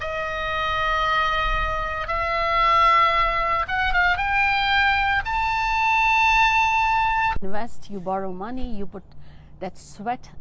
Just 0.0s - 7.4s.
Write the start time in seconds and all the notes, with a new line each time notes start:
0.00 D#5
2.07 E5
3.67 F#5
3.93 F5
4.17 G5
5.25 A5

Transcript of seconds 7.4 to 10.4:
invest, you borrow money, you put that sweat